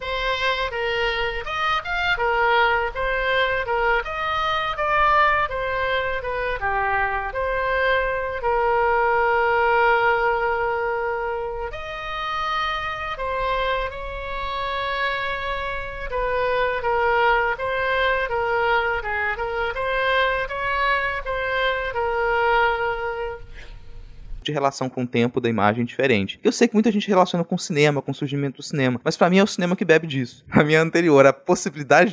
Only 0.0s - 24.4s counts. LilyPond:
\new Staff \with { instrumentName = "oboe" } { \time 4/4 \tempo 4 = 82 c''4 ais'4 dis''8 f''8 ais'4 | c''4 ais'8 dis''4 d''4 c''8~ | c''8 b'8 g'4 c''4. ais'8~ | ais'1 |
dis''2 c''4 cis''4~ | cis''2 b'4 ais'4 | c''4 ais'4 gis'8 ais'8 c''4 | cis''4 c''4 ais'2 | }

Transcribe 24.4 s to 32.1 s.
de relação com o tempo da imagem diferente. Eu sei que muita gente relaciona com o cinema, com o surgimento do cinema, mas para mim é o cinema que bebe disso. A minha anterior, a possibilidade